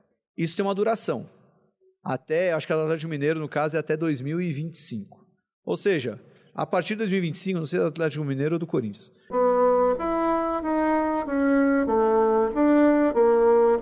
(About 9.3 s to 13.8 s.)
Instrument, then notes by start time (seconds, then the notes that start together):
bassoon
9.30 B3
9.98 E4
10.62 D#4
11.26 C#4
11.86 A3
12.54 D4
13.14 A#3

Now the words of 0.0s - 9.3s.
Isso tem uma duração. Até, acho que a do Atlético Mineiro, no caso, é até 2025. Ou seja, a partir de 2025, não sei se é do Atlético Mineiro ou do Corinthians,